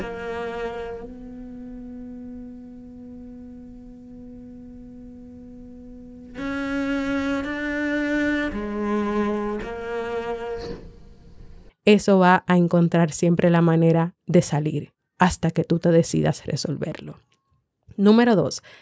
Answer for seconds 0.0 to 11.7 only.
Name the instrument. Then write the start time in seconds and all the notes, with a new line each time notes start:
cello
0.00 A#3
1.03 B3
6.37 C#4
7.44 D4
8.52 G#3
9.62 A#3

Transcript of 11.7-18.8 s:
eso va a encontrar siempre la manera de salir hasta que tú te decidas resolverlo. Número dos,